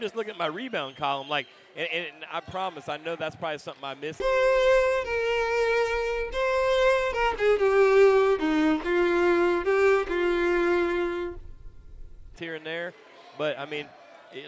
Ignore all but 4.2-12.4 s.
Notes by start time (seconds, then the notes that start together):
4.20 C5
5.04 A#4
6.32 C5
7.13 A#4
7.38 G#4
7.59 G4
8.38 D#4
8.84 F4
9.64 G4
10.08 F4